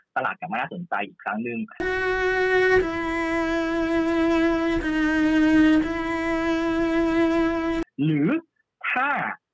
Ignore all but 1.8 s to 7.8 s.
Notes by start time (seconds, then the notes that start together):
1.80 F#4
2.80 E4
4.81 D#4
5.82 E4